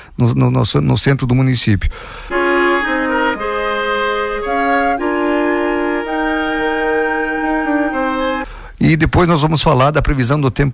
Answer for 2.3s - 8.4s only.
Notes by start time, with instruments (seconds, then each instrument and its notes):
2.30 bassoon C#4, clarinet F4, oboe G#4, flute C#5
2.81 bassoon C4, clarinet D#4, flute D#5
3.08 oboe A#4
3.34 bassoon G#3, clarinet G#4, oboe C5
4.41 bassoon C#4, oboe C#5, flute F5
4.97 bassoon D4, clarinet F4, oboe A#4, flute G#5
6.04 bassoon D#4, clarinet D#4, flute G5
6.57 bassoon D#3
7.41 bassoon D#4
7.64 bassoon D4
7.91 bassoon C4, oboe C5
8.18 flute G#5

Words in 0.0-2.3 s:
no, no- no- no centro do município.